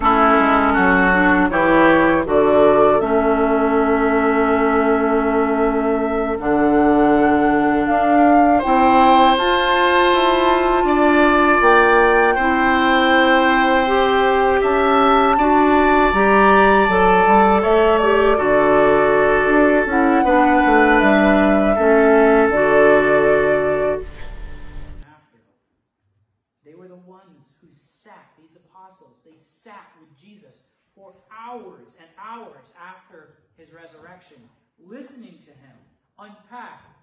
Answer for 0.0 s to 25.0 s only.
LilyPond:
<<
  \new Staff \with { instrumentName = "flute" } { \time 4/4 \tempo 4 = 80 a'2 cis''4 d''4 | e''1~ | e''8 fis''2 f''4 g''8~ | g''8 a''2. g''8~ |
g''2.~ g''8 a''8~ | a''4. ais''4 a''4 e''8 | d''2~ d''8 fis''4. | e''2 d''2 | }
  \new Staff \with { instrumentName = "oboe" } { \time 4/4 e'4 fis'4 g'4 a'4~ | a'1~ | a'2.~ a'8 c''8~ | c''2~ c''8 d''4.~ |
d''8 c''2. e''8~ | e''8 d''2. cis''8~ | cis''8 a'2~ a'8 b'4~ | b'4 a'2. | }
  \new Staff \with { instrumentName = "clarinet" } { \time 4/4 cis'4. d'8 e'4 fis'4 | cis'1~ | cis'8 d'2. e'8~ | e'8 f'2.~ f'8~ |
f'8 e'2 g'4.~ | g'8 fis'4 g'4 a'4. | g'8 fis'2 e'8 d'4~ | d'4 cis'4 fis'2 | }
  \new Staff \with { instrumentName = "bassoon" } { \time 4/4 a8 gis8 fis4 e4 d4 | a1~ | a8 d2 d'4 c'8~ | c'8 f'4 e'4 d'4 ais8~ |
ais8 c'2. cis'8~ | cis'8 d'4 g4 fis8 g8 a8~ | a8 d4. d'8 cis'8 b8 a8 | g4 a4 d2 | }
>>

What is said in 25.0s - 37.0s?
after. They were the ones who sat, these apostles, they sat with Jesus for hours and hours after his resurrection, listening to him unpack